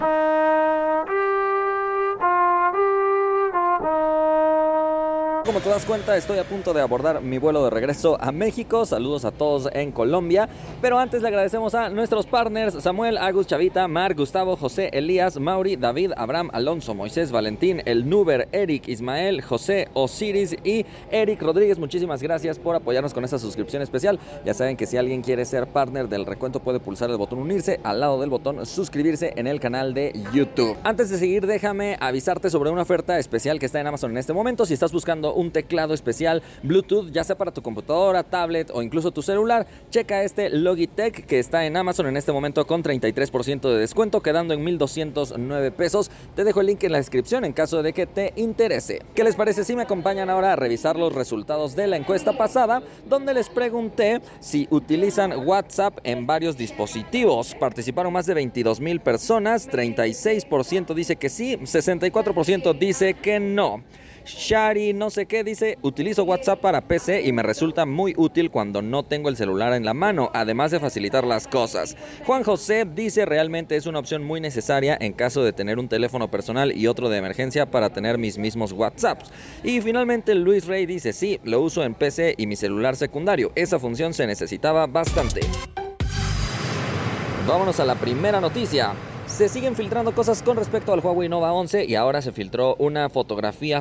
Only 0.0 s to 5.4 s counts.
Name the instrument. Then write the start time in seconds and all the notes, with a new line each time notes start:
trombone
0.00 D#4
1.07 G4
2.21 F4
2.73 G4
3.53 F4
3.82 D#4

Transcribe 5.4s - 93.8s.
Como te das cuenta, estoy a punto de abordar mi vuelo de regreso a México. Saludos a todos en Colombia. Pero antes le agradecemos a nuestros partners Samuel, Agus, Chavita, Mar, Gustavo, José, Elías, Mauri, David, Abraham, Alonso, Moisés, Valentín, El Nuber, Eric, Ismael, José, Osiris y Eric Rodríguez. Muchísimas gracias por apoyarnos con esta suscripción especial. Ya saben que si alguien quiere ser partner del recuento puede pulsar el botón unirse al lado del botón suscribirse en el canal de YouTube. Antes de seguir, déjame avisarte sobre una oferta que está en Amazon en este momento. Si estás buscando un teclado especial Bluetooth, ya sea para tu computadora, tablet o incluso tu celular, checa este Logitech que está en Amazon en este momento con 33% de descuento, quedando en 1.209 pesos. Te dejo el link en la descripción en caso de que te interese. ¿Qué les parece si me acompañan ahora a revisar los resultados de la encuesta pasada, donde les pregunté si utilizan WhatsApp en varios dispositivos? Participaron más de 22 mil personas, 36% dice que sí, 64% dice que no. Shari no sé qué dice, utilizo WhatsApp para PC y me resulta muy útil cuando no tengo el celular en la mano, además de facilitar las cosas. Juan José dice realmente es una opción muy necesaria en caso de tener un teléfono personal y otro de emergencia para tener mis mismos WhatsApps. Y finalmente Luis Rey dice sí, lo uso en PC y mi celular secundario, esa función se necesitaba bastante. Vámonos a la primera noticia. Se siguen filtrando cosas con respecto al Huawei Nova 11 y ahora se filtró una fotografía